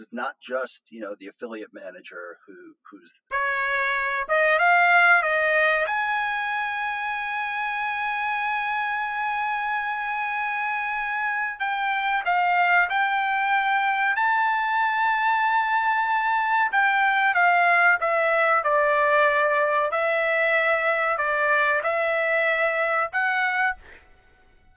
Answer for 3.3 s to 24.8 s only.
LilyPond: \new Staff \with { instrumentName = "trumpet" } { \time 4/4 \tempo 4 = 94 cis''4. dis''8 f''4 dis''4 | gis''1~ | gis''1~ | gis''4 g''4 f''4 g''4~ |
g''4 a''2.~ | a''4 g''4 f''4 e''4 | d''2 e''2 | d''4 e''2 fis''4 | }